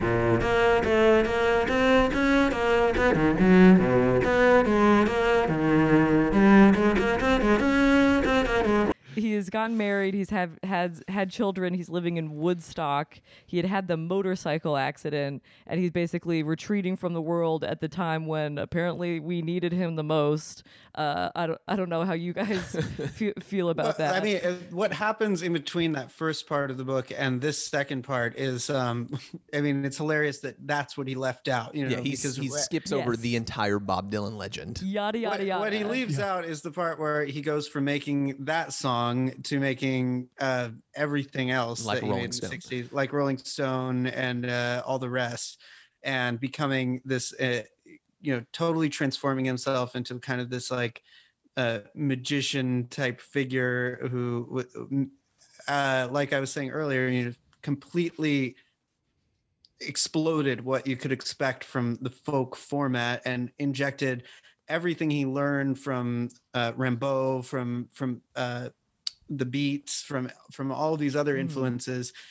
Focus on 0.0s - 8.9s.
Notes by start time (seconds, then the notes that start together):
0.00 A#2
0.41 A#3
0.84 A3
1.25 A#3
1.68 C4
2.13 C#4
2.51 A#3
2.97 B3
3.14 D#3
3.39 F#3
3.79 B2
4.24 B3
4.65 G#3
5.06 A#3
5.48 D#3
6.31 G3
6.74 G#3
6.98 A#3
7.20 C4
7.41 G#3
7.59 C#4
8.25 C4
8.45 A#3
8.64 G#3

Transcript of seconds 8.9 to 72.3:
he has gotten married, he's had had had children, he's living in Woodstock. He had had the motorcycle accident, and he's basically retreating from the world at the time when apparently we needed him the the most. Uh, I don't I don't know how you guys feel, feel about But, that. I mean, what happens in between that first part of the book and this second part is, um, I mean, it's hilarious that that's what he left out. You know, Yeah, he's, he wh- skips over Yes. the entire Bob Dylan legend. yada yada yada. what he leaves out is the part where he goes from making that song to making uh, everything else Like that Rolling made in the Stone. 60s, like Rolling Stone and uh, all the rest, and becoming this, uh, you know, totally transforming himself into kind of this like uh, magician type figure who, uh, like I was saying earlier, you know, completely exploded what you could expect from the folk format and injected everything he learned from uh, Rimbaud, from from uh, the beats, from from all these other influences,